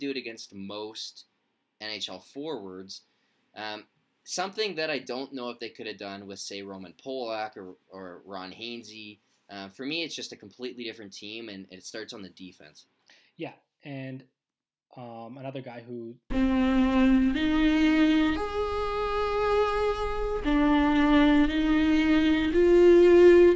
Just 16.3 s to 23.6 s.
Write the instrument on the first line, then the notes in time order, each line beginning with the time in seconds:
viola
16.31 C4
17.34 D#4
18.35 G#4
20.44 D4
21.48 D#4
22.53 F4